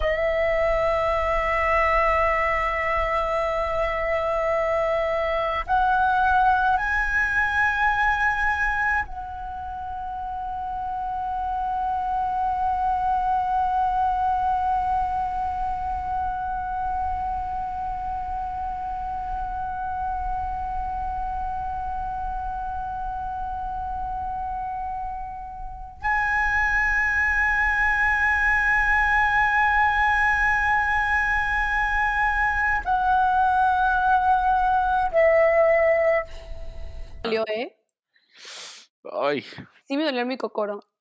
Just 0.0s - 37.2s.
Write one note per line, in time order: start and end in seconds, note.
0.00 5.65 E5
5.66 6.77 F#5
6.77 9.03 G#5
9.06 26.01 F#5
26.01 32.80 G#5
32.85 35.11 F#5
35.11 36.24 E5